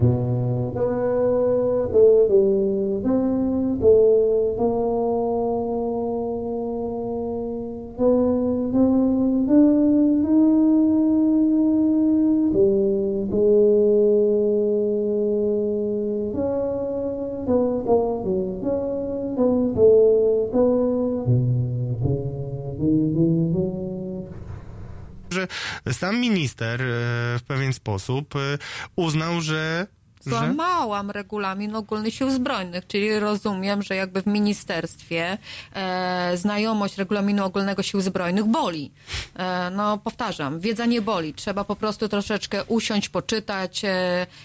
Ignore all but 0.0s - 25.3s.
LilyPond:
\new Staff \with { instrumentName = "tuba" } { \time 4/4 \tempo 4 = 79 b,4 b4. a8 g4 | c'4 a4 ais2~ | ais2~ ais8 b4 c'8~ | c'8 d'4 dis'2~ dis'8~ |
dis'8 g4 gis2~ gis8~ | gis4. cis'4. b8 ais8 | fis8 cis'4 b8 a4 b4 | b,4 cis4 dis8 e8 fis4 | }